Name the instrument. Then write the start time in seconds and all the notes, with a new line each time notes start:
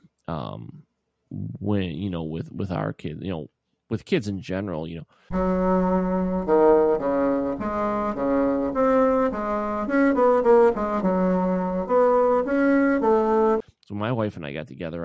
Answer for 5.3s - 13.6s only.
bassoon
5.32 F#3
6.46 D#3
6.98 C#3
7.59 G#3
8.14 C#3
8.74 C4
9.31 G#3
9.87 C#4
10.14 B3
10.43 A#3
10.75 G#3
11.02 F#3
11.86 B3
12.44 C#4
13.00 A3